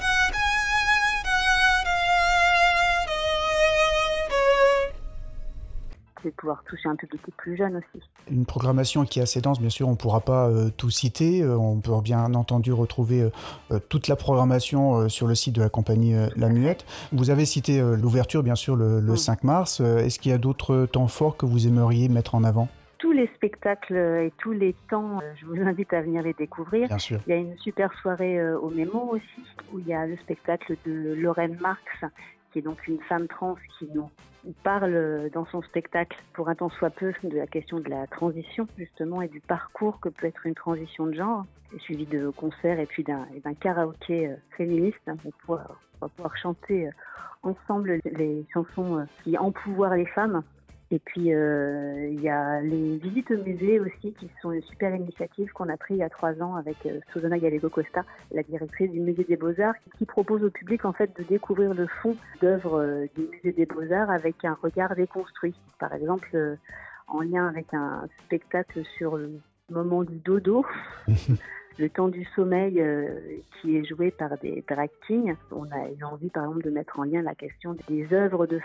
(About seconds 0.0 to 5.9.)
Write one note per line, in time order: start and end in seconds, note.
0.00 0.31 F#5
0.33 1.23 G#5
1.23 1.85 F#5
1.85 3.06 F5
3.06 4.29 D#5
4.29 4.91 C#5